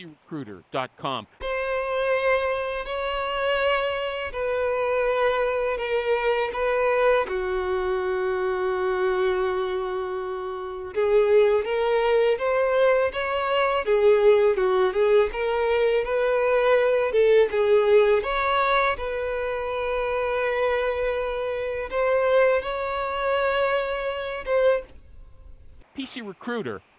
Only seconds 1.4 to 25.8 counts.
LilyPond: \new Staff \with { instrumentName = "violin" } { \time 4/4 \tempo 4 = 82 c''2 cis''2 | b'2 ais'4 b'4 | fis'1~ | fis'4 gis'4 ais'4 c''4 |
cis''4 gis'4 fis'8 gis'8 ais'4 | b'4. a'8 gis'4 cis''4 | b'1 | c''4 cis''2~ cis''8 c''8 | }